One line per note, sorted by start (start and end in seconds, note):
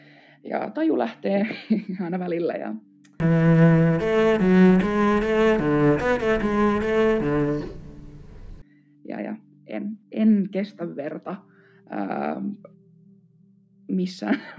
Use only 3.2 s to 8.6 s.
3.20 3.99 E3
3.99 4.39 A3
4.39 4.79 F#3
4.82 5.22 G#3
5.22 5.59 A3
5.59 5.99 D3
6.00 6.20 B3
6.20 6.40 A3
6.41 6.81 G#3
6.81 7.20 A3
7.20 7.61 D3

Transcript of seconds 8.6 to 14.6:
ja, ja en, en kestä verta ää, missään,